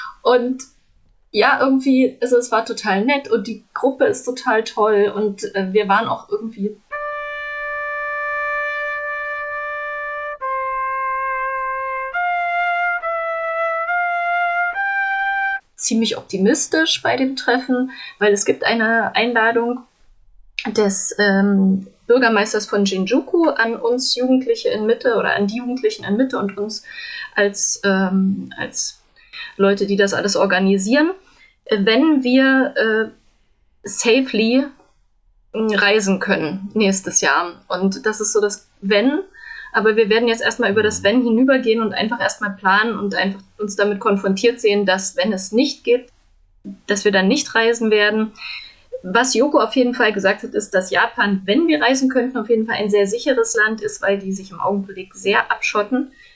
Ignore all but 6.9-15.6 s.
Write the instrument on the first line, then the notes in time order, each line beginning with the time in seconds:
trumpet
6.91 D5
10.41 C5
12.13 F5
13.01 E5
13.86 F5
14.73 G5